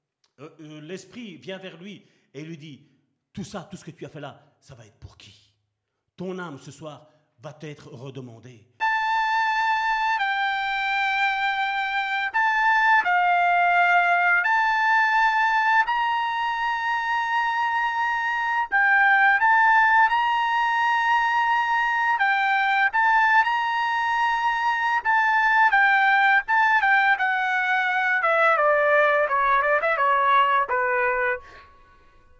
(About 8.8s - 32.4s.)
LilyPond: \new Staff \with { instrumentName = "trumpet" } { \time 4/4 \tempo 4 = 85 a''2 g''2~ | g''4 a''4 f''2 | a''2 ais''2~ | ais''2 g''4 a''4 |
ais''2. g''4 | a''8. ais''2~ ais''16 a''4 | g''4 a''8 g''8 fis''4. e''8 | d''4 cis''8 d''16 e''16 cis''4 b'4 | }